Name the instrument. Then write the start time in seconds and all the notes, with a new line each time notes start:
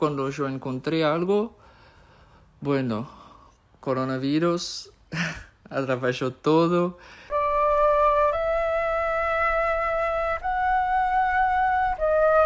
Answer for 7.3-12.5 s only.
flute
7.30 D5
8.32 E5
10.41 F#5
11.98 D#5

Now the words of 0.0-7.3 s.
Cuando yo encontré algo, bueno, coronavirus atrapalló todo